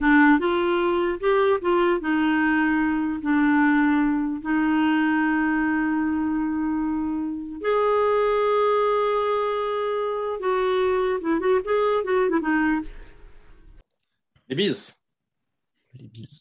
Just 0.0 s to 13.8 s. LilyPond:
\new Staff \with { instrumentName = "clarinet" } { \time 4/4 \tempo 4 = 150 d'4 f'2 g'4 | f'4 dis'2. | d'2. dis'4~ | dis'1~ |
dis'2. gis'4~ | gis'1~ | gis'2 fis'2 | e'8 fis'8 gis'4 fis'8. e'16 dis'4 | }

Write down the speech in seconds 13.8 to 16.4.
Les Bills les Bills.